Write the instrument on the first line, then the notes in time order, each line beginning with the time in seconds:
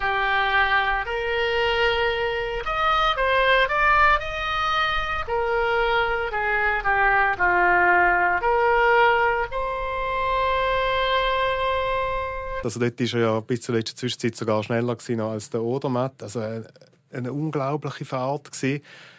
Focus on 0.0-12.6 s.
oboe
0.00 G4
1.05 A#4
2.65 D#5
3.16 C5
3.68 D5
4.19 D#5
5.27 A#4
6.31 G#4
6.83 G4
7.37 F4
8.41 A#4
9.51 C5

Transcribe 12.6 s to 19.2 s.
Also dort war er ja bis zur letzten Zwischenzeit sogar schneller gewesen als der Odermatt. Also eine, eine unglaubliche Fahrt gewesen.